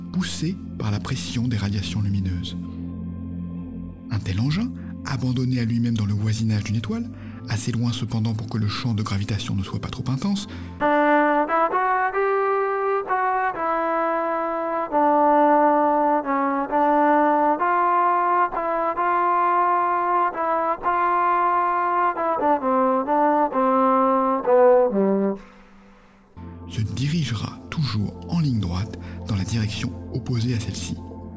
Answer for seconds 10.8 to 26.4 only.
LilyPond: \new Staff \with { instrumentName = "trombone" } { \time 4/4 \tempo 4 = 132 d'4. e'8 fis'4 g'4~ | g'4 fis'4 e'2~ | e'4 d'2. | cis'4 d'2 f'4~ |
f'4 e'4 f'2~ | f'4 e'4 f'2~ | f'4 e'8 d'8 c'4 d'4 | c'2 b4 g4 | }